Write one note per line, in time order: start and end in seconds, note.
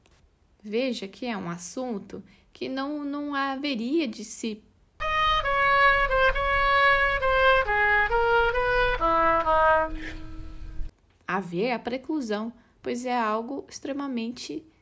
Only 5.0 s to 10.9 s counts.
5.00 5.43 D#5
5.43 6.09 C#5
6.09 6.31 C5
6.34 7.20 C#5
7.20 7.65 C5
7.65 8.09 G#4
8.09 8.53 A#4
8.53 8.97 B4
8.99 9.43 E4
9.44 9.88 D#4